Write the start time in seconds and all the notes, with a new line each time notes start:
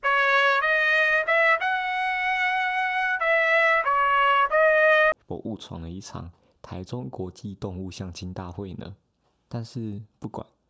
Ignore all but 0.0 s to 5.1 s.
0.03 C#5
0.61 D#5
1.26 E5
1.60 F#5
3.19 E5
3.84 C#5
4.50 D#5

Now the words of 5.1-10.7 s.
我误闯了一场台中国际动物相亲大会呢。但是不管，